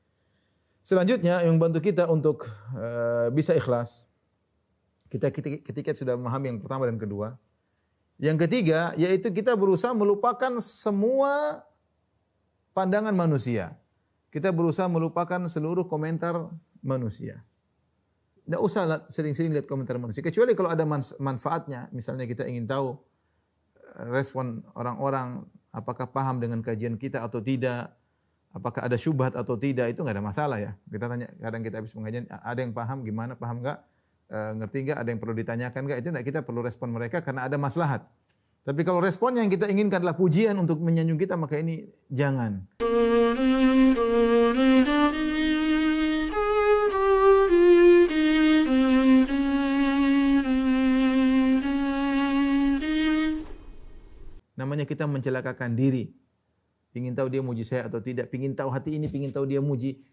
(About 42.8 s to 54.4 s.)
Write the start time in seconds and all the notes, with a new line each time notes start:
42.80 A#3
43.35 C4
43.96 A#3
44.55 C4
44.85 D4
45.12 D#4
46.32 G#4
46.91 G4
47.48 F4
48.09 D#4
48.66 C4
49.28 C#4
50.43 C4
51.62 C#4
52.81 D#4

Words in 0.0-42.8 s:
Selanjutnya yang membantu kita untuk uh, bisa ikhlas kita ketika, sudah memahami yang pertama dan kedua. Yang ketiga yaitu kita berusaha melupakan semua pandangan manusia. Kita berusaha melupakan seluruh komentar manusia. Tidak usah sering-sering lihat komentar manusia. Kecuali kalau ada manfaatnya. Misalnya kita ingin tahu eh, respon orang-orang. Apakah paham dengan kajian kita atau tidak. Apakah ada syubhat atau tidak. Itu nggak ada masalah ya. Kita tanya, kadang kita habis pengajian. Ada yang paham gimana, paham nggak? E, ngerti nggak? Ada yang perlu ditanyakan nggak? Itu nggak kita perlu respon mereka karena ada maslahat. Tapi kalau responnya yang kita inginkan adalah pujian untuk menyanjung kita, maka ini jangan.